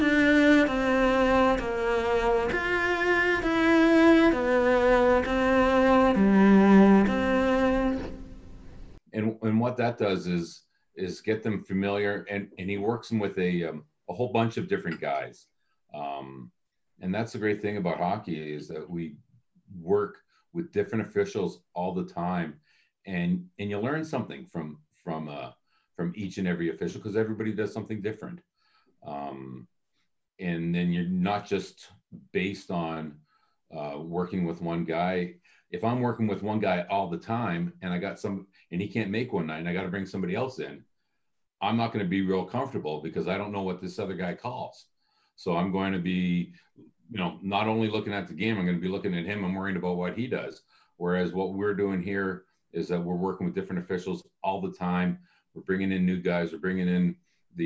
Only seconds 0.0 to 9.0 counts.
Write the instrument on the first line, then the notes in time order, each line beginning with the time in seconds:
cello
0.00 D4
0.67 C4
1.58 A#3
2.51 F4
3.42 E4
4.32 B3
5.25 C4
6.15 G3
7.07 C4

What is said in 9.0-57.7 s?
and and what that does is is get them familiar, and and he works them with a um, a whole bunch of different guys. Um, and that's the great thing about hockey is that we work with different officials all the time, and and you learn something from from uh, from each and every official because everybody does something different. Um, and then you're not just based on uh, working with one guy. If I'm working with one guy all the time and I got some and he can't make one night and I got to bring somebody else in, I'm not going to be real comfortable because I don't know what this other guy calls. So I'm going to be, you know, not only looking at the game, I'm going to be looking at him and worrying about what he does. Whereas what we're doing here is that we're working with different officials all the time. We're bringing in new guys. We're bringing in the